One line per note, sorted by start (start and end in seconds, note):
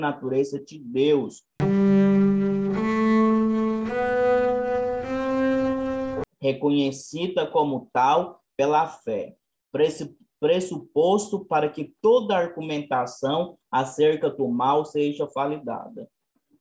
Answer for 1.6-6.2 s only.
1.60 2.75 G3
2.76 3.88 A3
3.88 5.03 B3
5.03 6.18 C4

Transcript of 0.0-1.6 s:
natureza de Deus,